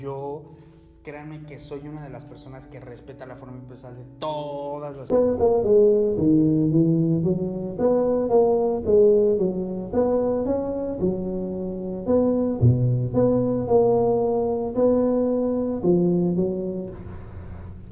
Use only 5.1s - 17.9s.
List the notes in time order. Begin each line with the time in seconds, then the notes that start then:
5.10 B3
5.39 A#3
5.63 G#3
6.17 D#3
6.70 E3
7.23 F#3
7.78 B3
8.29 A#3
8.85 G#3
9.38 F#3
9.93 B3
10.45 C#4
11.00 F#3
12.06 B3
12.60 B2
13.14 B3
13.67 A#3
14.75 B3
15.82 F3
16.35 F#3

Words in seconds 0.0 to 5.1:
Yo créanme que soy una de las personas que respeta la forma de de todas las